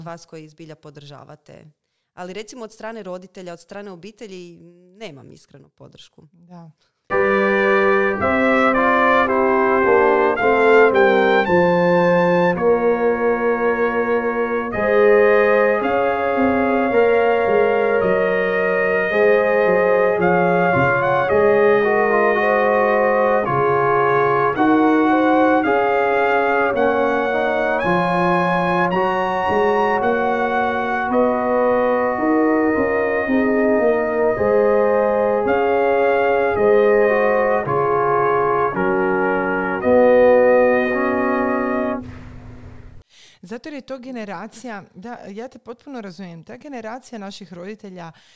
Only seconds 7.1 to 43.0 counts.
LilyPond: <<
  \new Staff \with { instrumentName = "trumpet" } { \time 4/4 \tempo 4 = 55 d''4 e''8 d''8 c''4 f''8 g''8 | a''4 cis''2 dis''4 | f''2 dis''2 | f''8. fis''16 dis''2 cis''4 |
fis''4 f''4 fis''4 gis''4 | ais''4 fis''4 dis''2~ | dis''2 f''4 dis''4 | cis''4 ais'4 dis''2 | }
  \new Staff \with { instrumentName = "horn" } { \time 4/4 b'4 c''4 g'4 a'8 ais'8 | c''4 ais'2 c''4 | cis''2. c''4 | cis''4. ais'8 c''4 gis'4 |
ais'8 c''8 cis''2.~ | cis''2 b'4 ais'4 | gis'8 ais'8 c''4 cis''4 c''4 | gis'4 fis'2. | }
  \new Staff \with { instrumentName = "trombone" } { \time 4/4 g'4. f'8 e'8 d'8 c'4 | f'2. gis'4~ | gis'4 ais'2 gis'4~ | gis'8 f'8 gis'8 fis'16 f'16 fis'4 f'4 |
fis'4 gis'4 cis'8 dis'8 f'4 | fis'2.~ fis'8 f'8 | dis'4 gis'2~ gis'8 fis'8 | f'4 cis'4 b4 cis'4 | }
  \new Staff \with { instrumentName = "tuba" } { \time 4/4 g4 c'4. ais8 a8 g8 | f4 ais2 gis4 | cis'8 c'8 ais8 gis8 fis4 gis8 fis8 | f8 cis8 gis2 cis4 |
dis'4 cis'4 ais4 f4 | fis8 gis8 ais4 b4 dis'8 cis'8 | c'8 ais8 gis4 cis'4 gis4 | cis4 fis4 b2 | }
>>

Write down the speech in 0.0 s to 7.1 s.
vas koji zbilja podržavate. Ali recimo od strane roditelja, od strane obitelji nemam iskrenu podršku. Da.